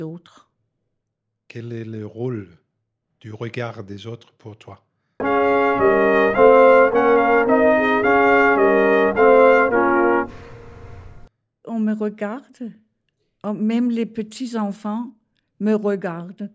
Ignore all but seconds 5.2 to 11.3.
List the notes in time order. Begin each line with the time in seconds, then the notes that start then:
5.20 C#4 G#4 F5
5.78 G3 A#4 D#5
6.34 A3 C4 C5 F5
6.90 A#3 C#4 A#4 F#5
7.16 F5
7.46 C4 D#4 D#5
7.77 G#4
8.03 C#4 F5
8.55 G3 A#4 D#5
9.15 A3 C4 C5 F5
9.68 A#3 C#4 F4 A#4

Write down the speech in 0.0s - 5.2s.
autres. Quel est le rôle du regard des autres pour toi?